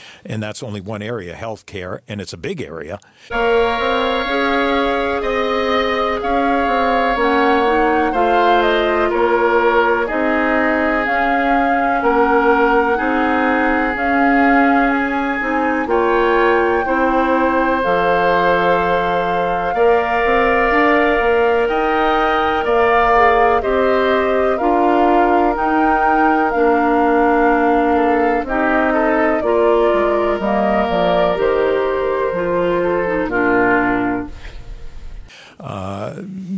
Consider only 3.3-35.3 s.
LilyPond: <<
  \new Staff \with { instrumentName = "flute" } { \time 4/4 \tempo 4 = 62 f''2 dis''4 f''4 | fis''4 f''8 dis''8 cis''4 dis''4 | f''4 fis''2 f''4 | gis''4 g''2 f''4~ |
f''2. g''4 | f''4 dis''4 f''4 g''4 | f''2 dis''4 d''4 | dis''8 d''8 c''2 ais'4 | }
  \new Staff \with { instrumentName = "oboe" } { \time 4/4 cis''2 dis''4 cis''4~ | cis''4 c''4 ais'4 gis'4~ | gis'4 ais'4 gis'2~ | gis'4 cis''4 c''2~ |
c''4 d''2 dis''4 | d''4 c''4 ais'2~ | ais'4. a'8 g'8 a'8 ais'4~ | ais'2~ ais'8 a'8 f'4 | }
  \new Staff \with { instrumentName = "clarinet" } { \time 4/4 ais'4 gis'2. | cis'8 dis'8 f'2 dis'4 | cis'2 dis'4 cis'4~ | cis'8 dis'8 f'4 e'4 a'4~ |
a'4 ais'2.~ | ais'8 gis'8 g'4 f'4 dis'4 | d'2 dis'4 f'4 | ais4 g'4 f'8. dis'16 d'4 | }
  \new Staff \with { instrumentName = "bassoon" } { \time 4/4 ais8 c'8 cis'4 c'4 cis'8 c'8 | ais4 a4 ais4 c'4 | cis'4 ais4 c'4 cis'4~ | cis'8 c'8 ais4 c'4 f4~ |
f4 ais8 c'8 d'8 ais8 dis'4 | ais4 c'4 d'4 dis'4 | ais2 c'4 ais8 gis8 | g8 f8 dis4 f4 ais,4 | }
>>